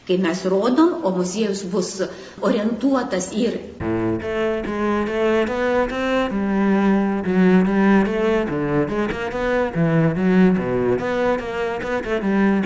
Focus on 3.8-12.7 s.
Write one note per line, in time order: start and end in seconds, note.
3.80 4.20 A2
4.22 4.63 A3
4.66 5.07 G#3
5.07 5.47 A3
5.47 5.89 B3
5.89 6.30 C4
6.30 7.24 G3
7.24 7.65 F#3
7.65 8.06 G3
8.06 8.47 A3
8.49 8.88 D3
8.88 9.09 G#3
9.11 9.31 A#3
9.31 9.73 B3
9.74 10.15 E3
10.15 10.57 F#3
10.57 10.99 B2
10.99 11.39 B3
11.39 11.80 A#3
11.82 12.03 B3
12.04 12.21 A3
12.21 12.63 G3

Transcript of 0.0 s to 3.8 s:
Kai mes rodom, o muziejus bus orientuotas ir